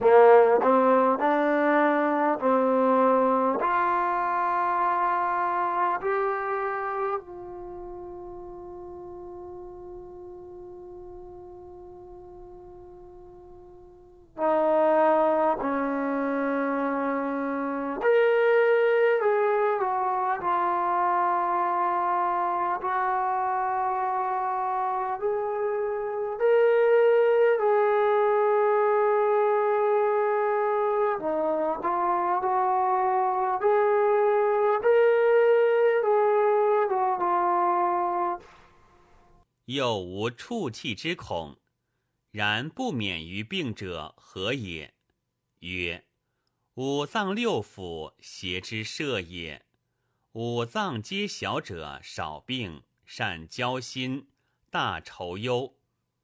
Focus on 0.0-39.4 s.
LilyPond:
\new Staff \with { instrumentName = "trombone" } { \time 4/4 \tempo 4 = 50 ais8 c'8 d'4 c'4 f'4~ | f'4 g'4 f'2~ | f'1 | dis'4 cis'2 ais'4 |
gis'8 fis'8 f'2 fis'4~ | fis'4 gis'4 ais'4 gis'4~ | gis'2 dis'8 f'8 fis'4 | gis'4 ais'4 gis'8. fis'16 f'4 | }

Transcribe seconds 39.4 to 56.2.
又无触气之恐，然不免于病者何也？曰：五脏六腑邪之摄也。五脏皆小者少病，善交心。大愁忧，